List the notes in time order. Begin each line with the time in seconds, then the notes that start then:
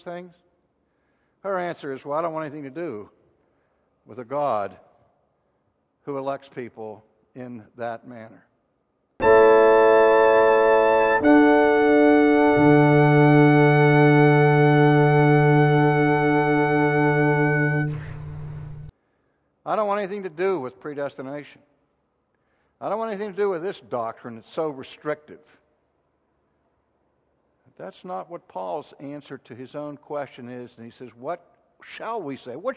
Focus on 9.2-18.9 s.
9.20 A3 E4 C#5 A5
11.20 D4 A4 F#5
12.56 D3